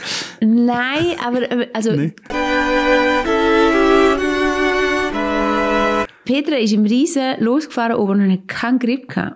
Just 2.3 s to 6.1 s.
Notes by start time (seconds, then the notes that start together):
2.30 B3 D4 B4 G5
3.23 C#4 E4 A4 E5
3.72 G4
4.17 D4 F#4 F#5
5.12 G#3 B4 E5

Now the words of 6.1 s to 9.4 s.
Petra ist im Riesen losgefahren und hat keinen Grip gehabt.